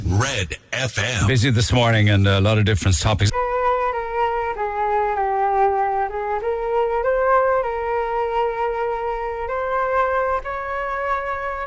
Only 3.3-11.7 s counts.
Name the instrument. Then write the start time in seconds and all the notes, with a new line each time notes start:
flute
3.32 B4
3.92 A#4
4.56 G#4
5.15 G4
6.09 G#4
6.42 A#4
7.03 C5
7.62 A#4
9.48 C5
10.43 C#5